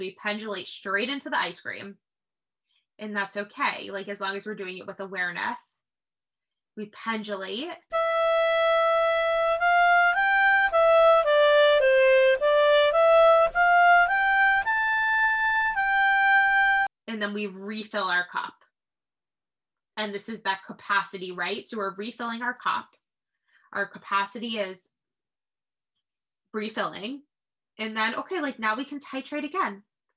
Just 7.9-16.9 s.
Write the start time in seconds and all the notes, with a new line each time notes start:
7.92 E5
9.59 F5
10.14 G5
10.71 E5
11.24 D5
11.80 C5
12.40 D5
12.92 E5
13.54 F5
14.07 G5
14.64 A5
15.75 G5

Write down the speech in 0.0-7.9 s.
we pendulate straight into the ice cream, and that's okay. Like, as long as we're doing it with awareness, we pendulate